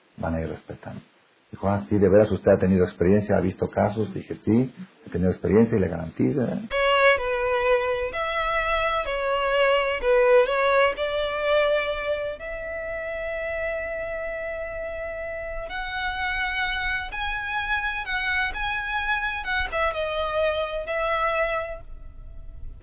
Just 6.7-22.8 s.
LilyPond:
\new Staff \with { instrumentName = "violin" } { \time 4/4 \tempo 4 = 127 cis''4 b'2 e''4~ | e''4 cis''2 b'4 | cis''4 d''2. | e''1~ |
e''2. fis''4~ | fis''2 gis''2 | fis''4 gis''2 fis''8 e''8 | dis''2 e''2 | }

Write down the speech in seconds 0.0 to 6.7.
van a ir respetando. Dijo, ah, sí, de veras usted ha tenido experiencia, ha visto casos. Dije, sí, he tenido experiencia y le garantizo.